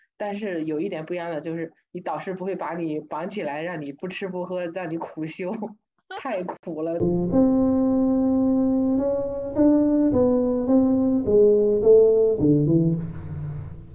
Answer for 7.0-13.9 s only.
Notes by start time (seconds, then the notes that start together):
7.00 F3
7.32 C4
8.98 C#4
9.55 D4
10.12 B3
10.67 C4
11.25 G#3
11.82 A3
12.39 D3
12.66 E3